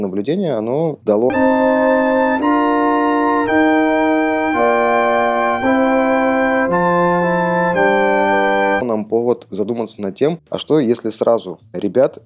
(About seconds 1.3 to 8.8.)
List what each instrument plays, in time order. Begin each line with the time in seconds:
1.30 tuba C4, trombone D#4, horn C5, trumpet A5
2.38 tuba D4, trombone F4, horn A#4, trumpet A#5
3.47 tuba D#4, trombone D#4, trumpet G5
4.53 tuba A#3, trombone F4, horn D5
5.61 tuba C4, trombone E4, horn C5
6.67 tuba F3, trombone F4, trumpet A5
7.22 trombone E4
7.73 tuba G3, trombone D4, trumpet G5
8.30 horn B4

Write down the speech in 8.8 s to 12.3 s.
нам повод задуматься над тем, а что если сразу ребят